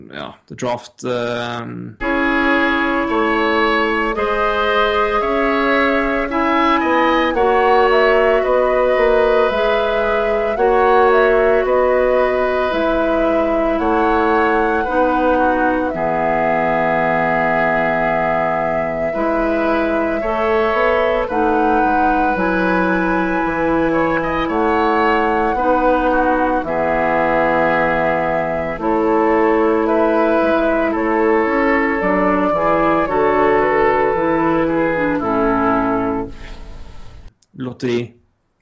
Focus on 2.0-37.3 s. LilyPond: <<
  \new Staff \with { instrumentName = "flute" } { \time 4/4 \tempo 4 = 56 cis''2 dis''4 e''4 | gis''4 fis''8 e''8 dis''4 e''4 | fis''8 e''8 dis''4 e''4 fis''4~ | fis''4 e''2.~ |
e''2 fis''4 gis''4~ | gis''4 fis''2 e''4~ | e''4 cis''4 e''4 cis''4 | d''4 cis''8 b'4. a'4 | }
  \new Staff \with { instrumentName = "oboe" } { \time 4/4 gis'4 cis''4 c''4 cis''4 | e''8 dis''8 cis''4 b'2 | cis''4 b'2 cis''4 | b'8 fis'8 gis'2. |
b'4 cis''4 b'2~ | b'8 cis''16 dis''16 cis''4 b'8 fis'8 gis'4~ | gis'4 a'4 b'4 a'4~ | a'8 gis'8 a'4. gis'8 e'4 | }
  \new Staff \with { instrumentName = "clarinet" } { \time 4/4 e'2 gis'2 | e'4 fis'2 gis'4 | fis'2 e'2 | dis'4 b2. |
e'4 a'4 dis'4 e'4~ | e'2 dis'4 b4~ | b4 e'2. | d'8 e'8 fis'4 e'8. d'16 cis'4 | }
  \new Staff \with { instrumentName = "bassoon" } { \time 4/4 cis'4 a4 gis4 cis'4~ | cis'8 b8 ais4 b8 ais8 gis4 | ais4 b4 gis4 a4 | b4 e2. |
gis4 a8 b8 a8 gis8 fis4 | e4 a4 b4 e4~ | e4 a4. gis8 a8 cis'8 | fis8 e8 d4 e4 a,4 | }
>>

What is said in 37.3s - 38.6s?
lotteri